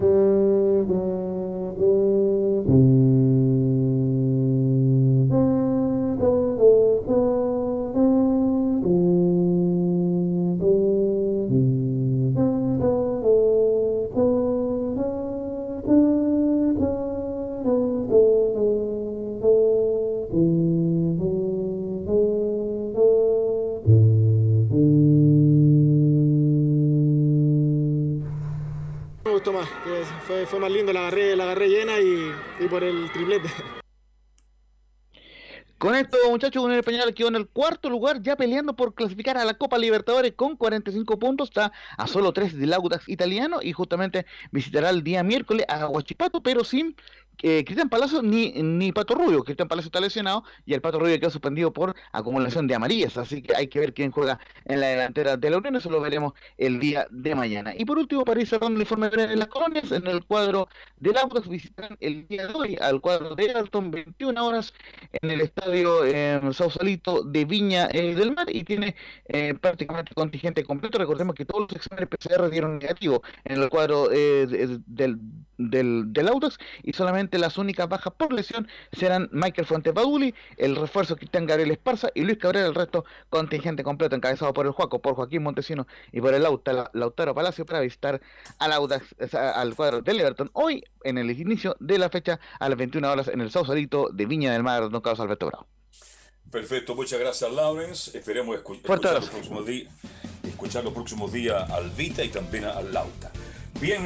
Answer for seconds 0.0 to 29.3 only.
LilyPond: \new Staff \with { instrumentName = "tuba" } { \time 4/4 \tempo 4 = 68 g4 fis4 g4 c4~ | c2 c'4 b8 a8 | b4 c'4 f2 | g4 c4 c'8 b8 a4 |
b4 cis'4 d'4 cis'4 | b8 a8 gis4 a4 e4 | fis4 gis4 a4 a,4 | d1 | }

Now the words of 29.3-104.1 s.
me gustó más, fue, fue más lindo, la agarré, la agarré llena y, y por el triplete. Con esto, muchachos, Unión Española quedó en el cuarto lugar, ya peleando por clasificar a la Copa Libertadores con 45 puntos. Está a solo 3 del Audax italiano y justamente visitará el día miércoles a Huachipato, pero sin eh, Cristian Palacio ni, ni Pato Rubio. Cristian Palacio está lesionado y el Pato Rubio quedó suspendido por acumulación de amarillas. Así que hay que ver quién juega en la delantera de la Unión. Eso lo veremos el día de mañana. Y por último, para ir cerrando el informe de las colonias, en el cuadro del Autos visitan el día de hoy al cuadro de Alton, 21 horas en el estadio eh, Sausalito de Viña eh, del Mar y tiene eh, prácticamente contingente completo. Recordemos que todos los exámenes PCR dieron negativo en el cuadro del, del, del Autos y solamente las únicas bajas por lesión serán Michael Fuentes Baduli, el refuerzo Cristian Gabriel Esparza y Luis Cabrera, el resto contingente completo encabezado por el Juaco, por Joaquín Montesino y por el Lautaro Palacio para visitar al, Audax, al cuadro del Everton hoy en el inicio de la fecha a las 21 horas en el Sausalito de Viña del Mar, don Carlos Alberto Bravo. Perfecto, muchas gracias Lawrence. Esperemos escuchar, los próximos días, escuchar los próximos días al Vita y también al Lauta. Bien,